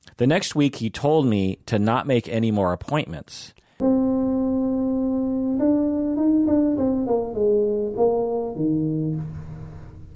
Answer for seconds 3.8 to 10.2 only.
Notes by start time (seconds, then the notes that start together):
3.80 C4
5.59 D4
6.16 D#4
6.47 D4
6.77 C4
7.06 A#3
7.34 G#3
7.96 A#3
8.55 D#3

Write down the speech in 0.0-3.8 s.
The next week, he told me to not make any more appointments,